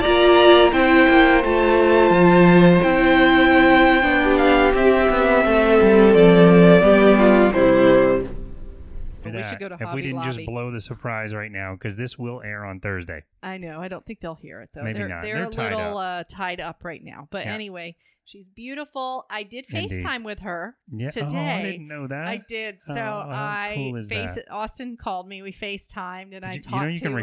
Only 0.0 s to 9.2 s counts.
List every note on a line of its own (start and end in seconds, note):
0.00 0.72 A#3
0.00 0.72 F4
0.00 0.70 D5
0.00 0.72 A#5
0.71 1.07 C4
0.71 1.42 E4
0.71 4.20 C5
0.71 1.42 G5
1.09 1.43 A#3
1.43 2.10 A3
1.43 2.82 F4
1.43 2.82 A5
2.10 2.80 F3
2.82 4.02 C4
2.82 4.02 E4
2.82 4.37 G5
4.02 4.72 B3
4.02 4.72 D4
4.23 5.44 G4
4.37 4.72 F5
4.73 5.08 C4
4.73 6.81 C4
4.73 6.14 E5
5.10 5.44 B3
5.44 5.79 A3
5.44 6.84 A4
5.81 6.15 G3
6.14 6.81 F3
6.14 7.52 D5
6.81 7.51 G3
6.81 7.51 B3
6.81 7.18 G4
7.18 7.53 F4
7.52 8.23 C3
7.52 8.25 G3
7.52 8.23 E4
7.52 8.22 C5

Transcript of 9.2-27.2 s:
We that. should go to if Hobby we didn't Lobby. just blow the surprise right now because this will air on Thursday. I know. I don't think they'll hear it though. Maybe they're not. they're, They're a tied little uh, tied up right now. But Yeah. anyway, she's beautiful. I did Indeed. FaceTime with her Yeah. today. Oh, I didn't know that. I did. So Oh, how I cool is face that? Austin called me. We FaceTimed and I you, talked you know you to can her.